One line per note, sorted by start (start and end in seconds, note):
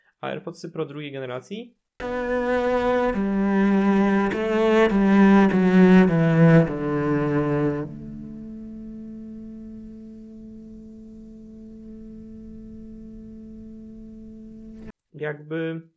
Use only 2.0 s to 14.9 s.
2.00 3.13 B3
3.13 4.31 G3
4.32 4.90 A3
4.90 5.49 G3
5.52 6.08 F#3
6.08 6.67 E3
6.67 7.83 D3
7.83 14.89 A3